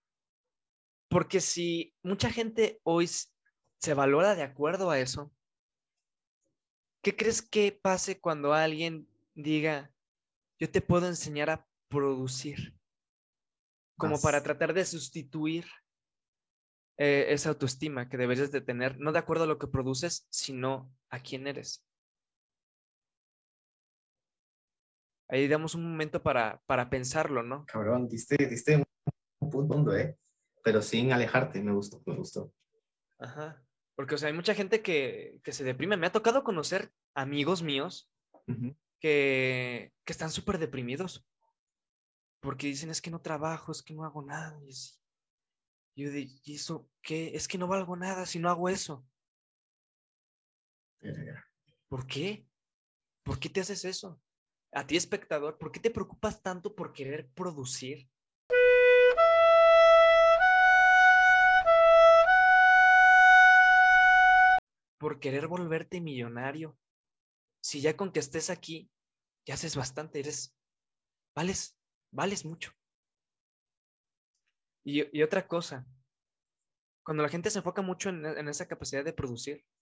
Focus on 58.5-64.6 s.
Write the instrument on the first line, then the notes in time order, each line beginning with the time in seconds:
clarinet
58.50 B4
59.16 E5
60.38 F#5
61.64 E5
62.25 F#5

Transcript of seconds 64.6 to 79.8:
Por querer volverte millonario. Si ya con que estés aquí, ya haces bastante, eres, vales, vales mucho. Y, otra cosa, cuando la gente se enfoca mucho en, en esa capacidad de producir